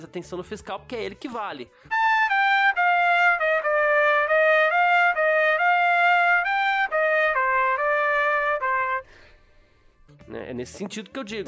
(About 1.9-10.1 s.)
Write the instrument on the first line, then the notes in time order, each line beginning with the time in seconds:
trumpet
1.90 A5
2.29 G5
2.75 F5
3.39 D#5
3.63 D5
4.28 D#5
4.70 F5
5.15 D#5
5.58 F5
6.45 G5
6.91 D#5
7.34 C5
7.77 D5
8.60 C5